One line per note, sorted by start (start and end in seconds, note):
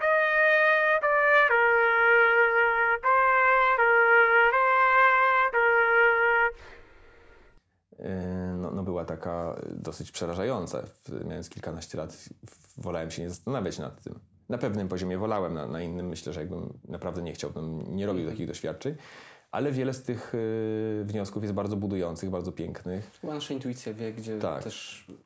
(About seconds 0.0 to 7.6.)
0.00 1.01 D#5
1.02 1.49 D5
1.49 3.00 A#4
3.03 3.78 C5
3.78 4.52 A#4
4.52 5.53 C5
5.53 6.54 A#4